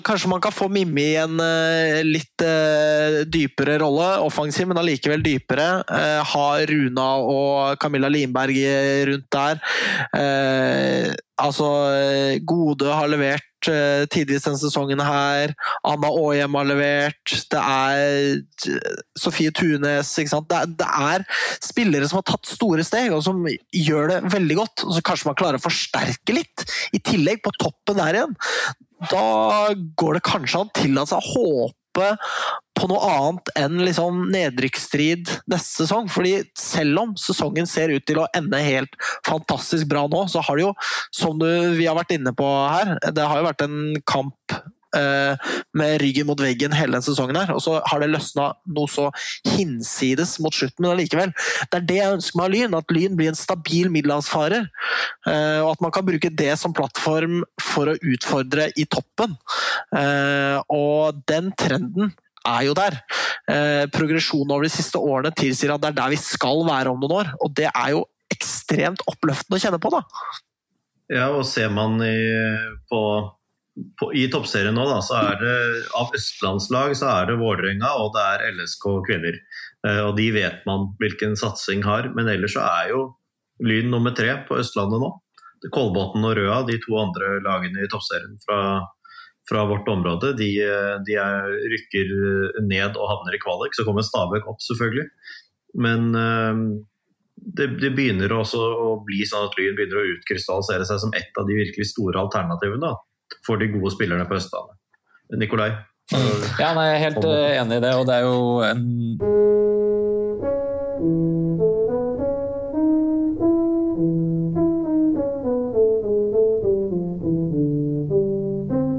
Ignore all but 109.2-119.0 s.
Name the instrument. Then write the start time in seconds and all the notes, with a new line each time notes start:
tuba
109.20 G#3
110.41 C#4
110.99 E3
111.58 A3
111.87 B3
112.18 C#4
112.73 D#4
113.40 E4
113.95 E3
114.55 E4
114.83 D#4
115.15 C#4
115.43 B3
115.73 A3
116.02 G#3
116.32 A3
116.63 G3
116.90 F3
117.22 E3
117.50 D3
118.09 G3
118.69 C4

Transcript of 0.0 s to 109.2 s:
Kanskje man kan få Mimmi i en uh, litt uh, dypere rolle, offensiv, men allikevel dypere. Uh, ha Runa og Camilla Limberg rundt der. altså, Gode har levert uh, tidvis denne sesongen her. Anna Aahjem har levert. Det er uh, Sofie Tunes. Det er, det, er, spillere som har tatt store steg, og som gjør det veldig godt. Og så kanskje man klarer å forsterke litt, i tillegg, på toppen der igjen. Da går det kanskje an seg å håpe på noe annet enn liksom nedrykksstrid neste sesong. fordi selv om sesongen ser ut til å ende helt fantastisk bra nå, så har det jo, som du, vi har vært inne på her, det har jo vært en kamp eh, med ryggen mot veggen hele den sesongen her, og så har det løsna noe så hinsides mot slutten, men allikevel. Det er det jeg ønsker meg av Lyn, at Lyn blir en stabil middelhavsfarer. Eh, og at man kan bruke det som plattform for å utfordre i toppen. Eh, og den trenden er jo der. Eh, progresjonen over de siste årene tilsier at det er der vi skal være om noen år. Og det er jo ekstremt oppløftende å kjenne på, da. Ja, og ser man i, på, på, i toppserien nå, da, så er det av østlandslag så er det Vålerenga og det er LSK kvinner. Eh, og de vet man hvilken satsing har, men ellers så er jo Lyn nummer tre på Østlandet nå. Kolbotn og Røa, de to andre lagene i toppserien fra fra vårt område. De, de er, rykker ned og havner i kvalik. Så kommer Stabæk opp, selvfølgelig. Men uh, det, det, begynner også å bli sånn at Lyn begynner å utkrystallisere seg som et av de virkelig store alternativene da, for de gode spillerne på Østlandet. Nikolai? Ja, nei, Jeg er helt enig i det. og det er jo en,